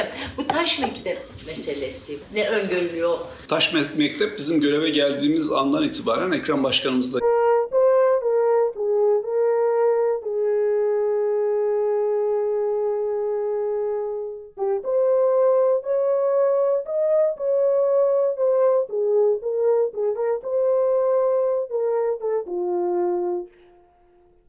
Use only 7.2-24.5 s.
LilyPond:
\new Staff \with { instrumentName = "horn" } { \time 4/4 \tempo 4 = 118 ais'4 c''4 ais'4 gis'4 | ais'2 gis'2~ | gis'1~ | gis'2~ gis'8 g'8 c''4~ |
c''4 cis''2 dis''4 | cis''2 c''4 gis'4 | ais'4 gis'8 ais'8 c''2~ | c''8 ais'4 a'8 f'2 | }